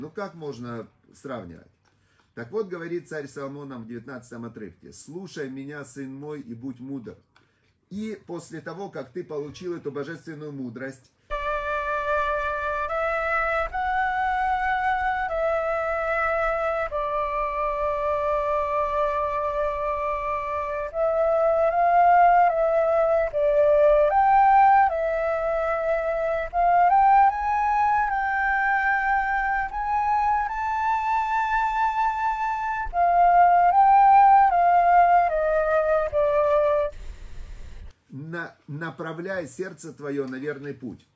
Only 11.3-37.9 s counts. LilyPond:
\new Staff \with { instrumentName = "flute" } { \time 4/4 \tempo 4 = 75 d''2 e''4 fis''4~ | fis''4 e''2 d''4~ | d''1 | e''4 f''4 e''4 d''4 |
g''4 e''2 f''8 g''8 | gis''4 g''2 gis''4 | a''2. f''4 | g''4 f''4 dis''4 d''4 | }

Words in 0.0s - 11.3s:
Ну как можно сравнивать? Так вот, говорит царь Соломон нам в 19 отрывке. «Слушай меня, сын мой, и будь мудр». И после того, как ты получил эту божественную мудрость,